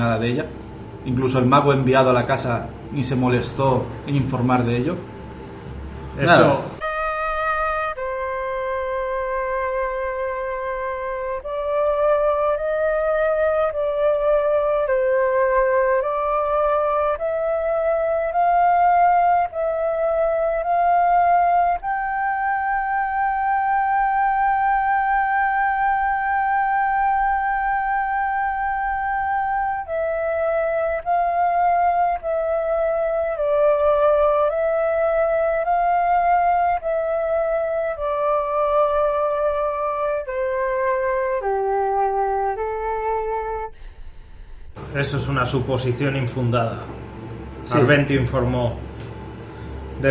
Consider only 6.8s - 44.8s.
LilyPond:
\new Staff \with { instrumentName = "flute" } { \time 4/4 \tempo 4 = 52 dis''4 c''2. | d''4 dis''4 d''4 c''4 | d''4 e''4 f''4 e''4 | f''4 g''2.~ |
g''1 | e''4 f''4 e''4 d''4 | e''4 f''4 e''4 d''4~ | d''4 c''4 g'4 a'4 | }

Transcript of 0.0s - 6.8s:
nada de ella. Incluso el mago enviado a la casa ni se molestó en informar de ello. Eso,